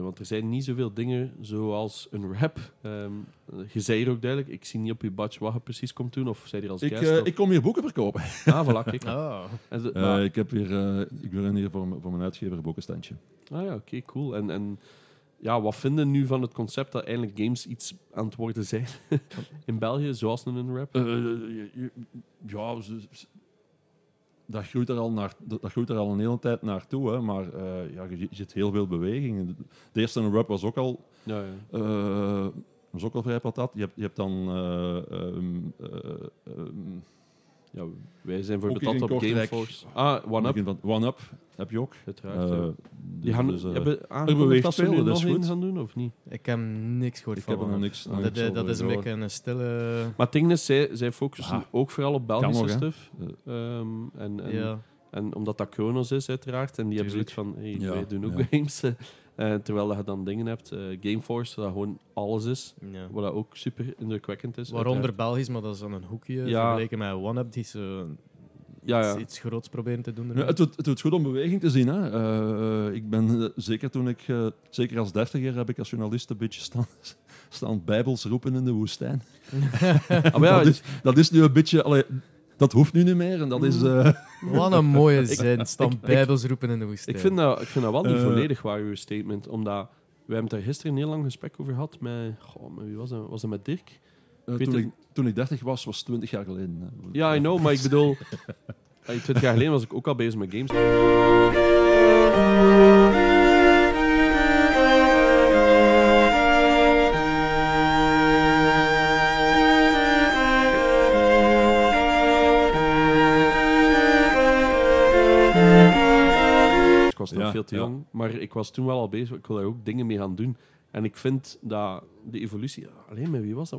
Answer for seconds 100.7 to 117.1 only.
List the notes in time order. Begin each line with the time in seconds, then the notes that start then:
100.70 A#2 D4 F4 A#4
101.52 A#3 F4 A#4 D5
101.92 A3
102.31 G3 G4 D#5
103.12 D4 F4 F5
103.92 D#4 G5
104.32 D4
104.72 C4 C5
105.11 A#3
105.52 G#3 F5
106.31 A#3 D4 A#4
107.11 D#3 D#4 G5
109.53 D#4
109.92 D4
110.33 C4 C5
110.75 A#3
111.12 G#3 F5
111.91 A#3 D4 A#4
112.72 D#3 D#4 G5
113.51 D#4
113.91 D4
114.32 C4 C5
114.71 A#3
115.11 A3 F4 F5
115.53 F3 D#4 A4
115.92 A#3 C#4 A#4
116.33 C4 D#4
116.70 C#4 F4